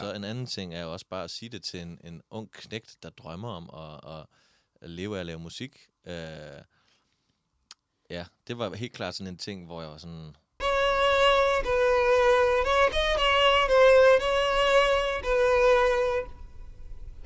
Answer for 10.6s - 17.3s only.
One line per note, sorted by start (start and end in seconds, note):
10.60 11.63 C#5
11.64 12.64 B4
12.64 12.90 C#5
12.92 13.17 D#5
13.17 13.68 C#5
13.68 14.19 C5
14.19 15.22 C#5
15.23 16.25 B4